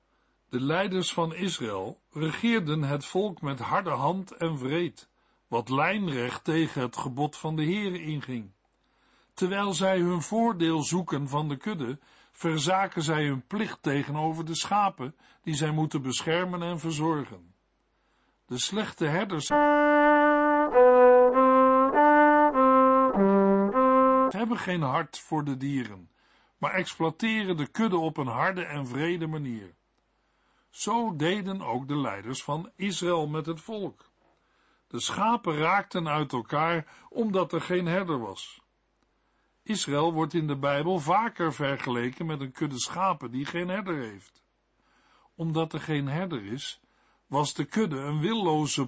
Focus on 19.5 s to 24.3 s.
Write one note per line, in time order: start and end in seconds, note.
19.50 20.70 D4
20.73 21.32 B3
21.32 21.92 C4
21.94 22.52 D4
22.52 23.13 C4
23.15 23.71 G3
23.71 24.31 C4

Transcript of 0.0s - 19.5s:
De leiders van Israël regeerden het volk met harde hand en wreed, wat lijnrecht tegen het gebod van de Heere inging. Terwijl zij hun voordeel zoeken van de kudde, verzaken zij hun plicht tegenover de schapen, die zij moeten beschermen en verzorgen. De slechte herders